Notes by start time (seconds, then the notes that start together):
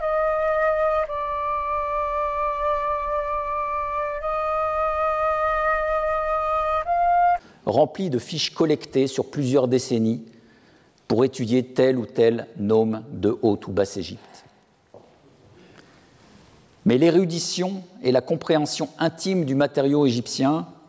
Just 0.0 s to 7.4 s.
0.00 D#5
1.07 D5
4.20 D#5
6.85 F5